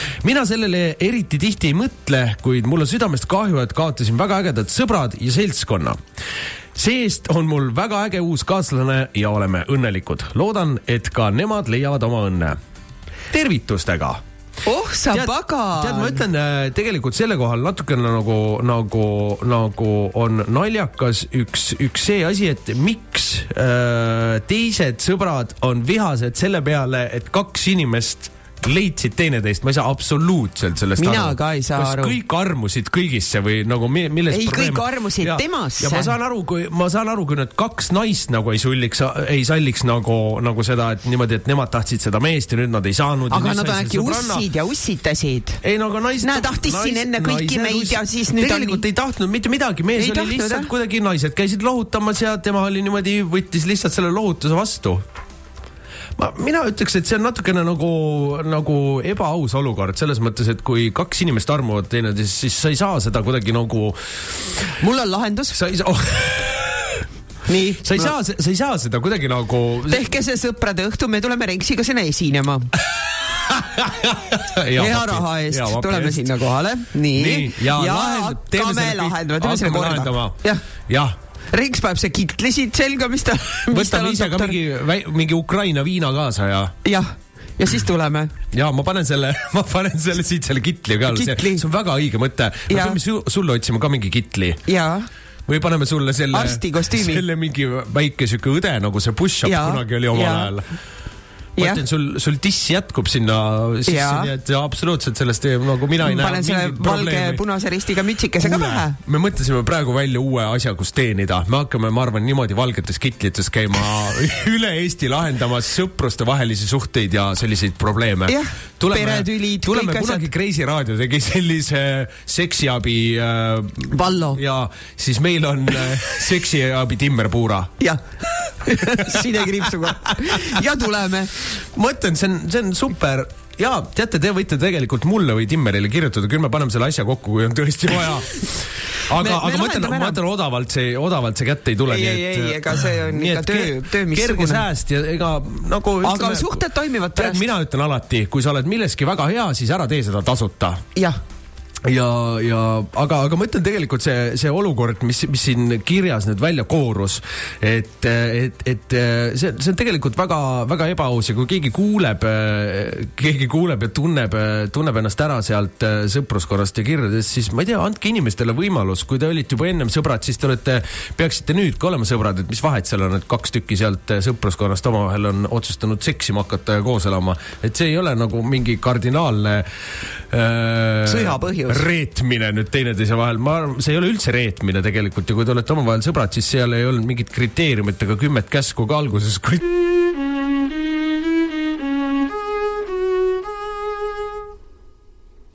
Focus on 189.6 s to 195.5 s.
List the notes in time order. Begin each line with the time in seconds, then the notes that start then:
189.60 F4
190.14 C#4
190.70 D#4
191.22 E4
191.49 D#4
191.78 C#4
192.29 G#4
192.87 F#4
193.43 G#4